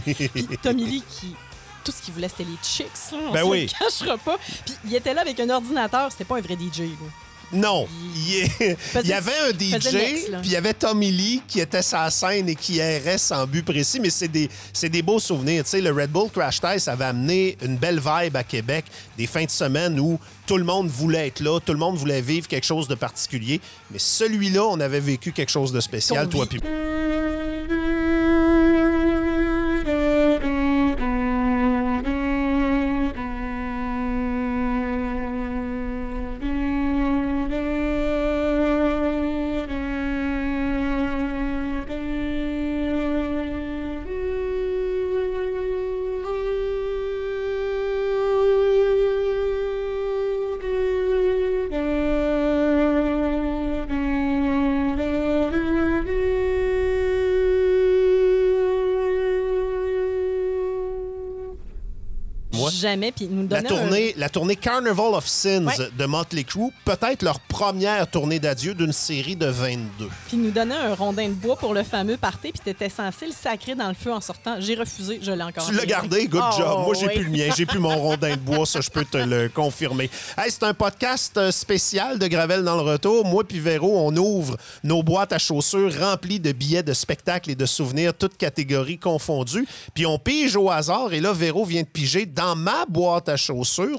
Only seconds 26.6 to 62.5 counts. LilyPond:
\new Staff \with { instrumentName = "viola" } { \time 4/4 \tempo 4 = 55 dis'4 e'2 d'8 cis'8 | b4 cis'4 b2~ | b4 cis'4 d'2 | cis'2 d'2 |
fis'2 g'2~ | g'2 fis'4 d'4~ | d'4 cis'4 d'8 e'8 fis'4~ | fis'1 | }